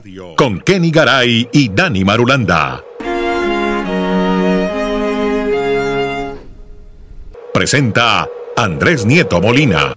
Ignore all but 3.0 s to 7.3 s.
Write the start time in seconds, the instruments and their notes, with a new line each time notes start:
3.00 cello A#3, viola C#4, violin F4 F5
3.43 cello G#3
3.84 cello F#3, violin A#4 D#5
4.67 cello G#3, viola C4, violin G#4
5.51 cello C#3, viola G#3, violin F5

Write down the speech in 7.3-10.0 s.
Presenta Andrés Nieto Molina.